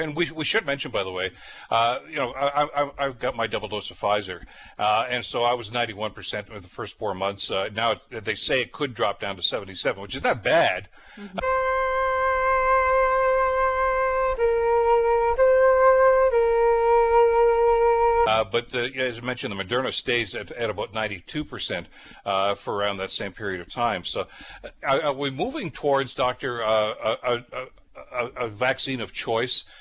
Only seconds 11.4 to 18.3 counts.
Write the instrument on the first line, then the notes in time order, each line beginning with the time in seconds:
flute
11.41 C5
14.37 A#4
15.37 C5
16.31 A#4